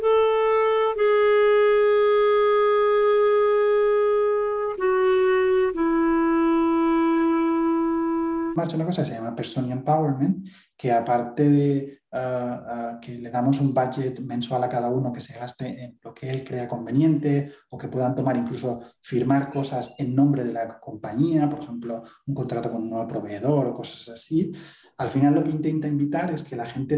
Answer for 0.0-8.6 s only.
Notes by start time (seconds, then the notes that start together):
0.00 A4
0.95 G#4
4.77 F#4
5.73 E4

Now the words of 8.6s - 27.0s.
marcha una cosa que se llama Person Empowerment, que aparte de ah, ah, que le damos un budget mensual a cada uno que se gaste en lo que él crea conveniente o que puedan tomar incluso firmar cosas en nombre de la compañía, por ejemplo, un contrato con un nuevo proveedor o cosas así, al final lo que intenta invitar es que la gente